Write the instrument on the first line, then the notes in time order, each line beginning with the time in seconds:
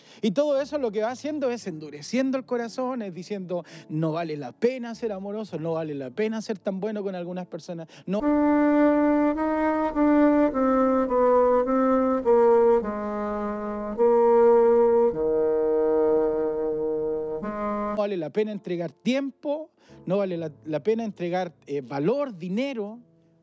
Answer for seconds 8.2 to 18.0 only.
bassoon
8.20 D4
9.35 D#4
9.93 D4
10.52 C4
11.07 B3
11.64 C4
12.24 A#3
12.81 G#3
13.96 A#3
15.12 D#3
17.41 G#3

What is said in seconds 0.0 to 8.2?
Y todo eso lo que va haciendo es endureciendo el corazón, es diciendo, no vale la pena ser amoroso, no vale la pena ser tan bueno con algunas personas, no